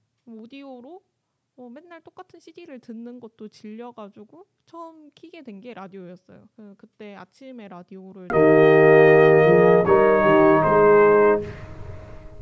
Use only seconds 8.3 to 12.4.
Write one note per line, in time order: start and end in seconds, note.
8.30 9.45 D#3
8.30 9.84 A#3
8.30 9.46 G4
8.30 9.85 D#5
9.45 9.83 F3
9.45 9.84 G#4
9.85 10.24 G3
9.85 11.41 D#4
9.85 10.22 A#4
9.85 10.62 C#5
10.22 10.63 D#3
10.22 10.60 G4
10.62 11.41 G#3
10.62 11.39 G#4
10.62 11.39 C5